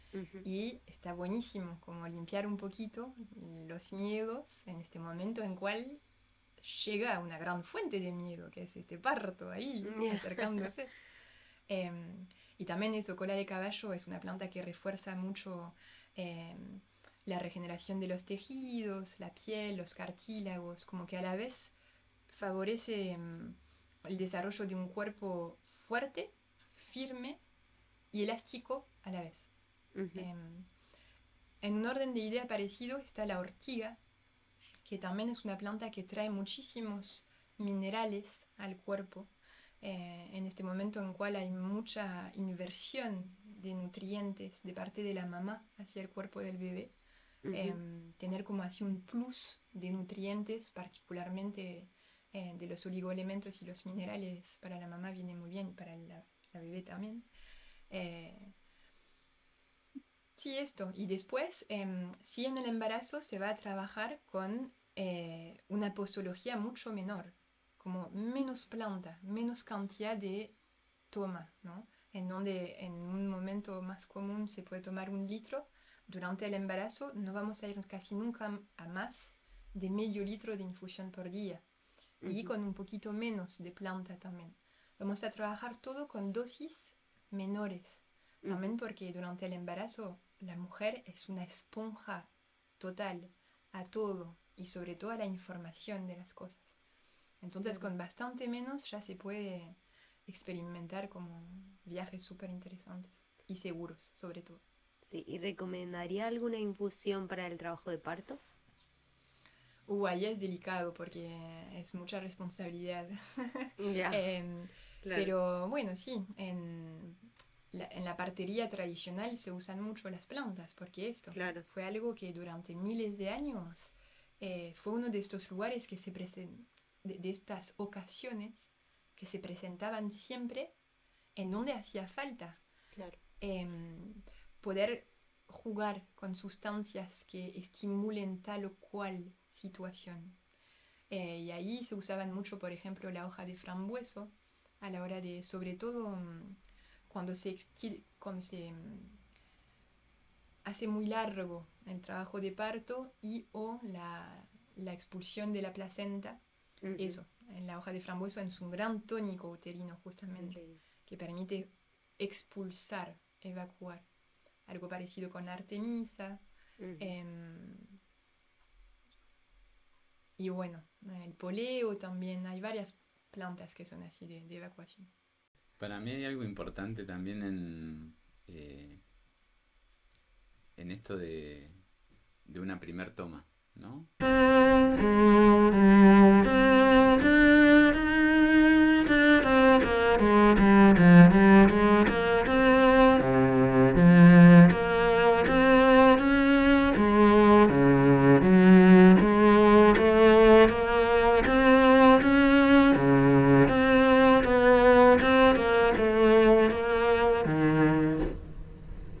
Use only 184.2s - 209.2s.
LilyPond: \new Staff \with { instrumentName = "cello" } { \time 4/4 \tempo 4 = 80 c'4 gis4 g4 c'4 | d'4 dis'4. d'8 c'8 ais8 | gis8 g8 f8 g8 gis8 ais8 c'4 | c4 f4 ais4 c'4 |
cis'4 gis4 cis4 fis4 | gis4 a4 ais4 c'4 | cis'4 cis4 c'4 b4 | c'8 ais8 a4 ais4 dis4 | }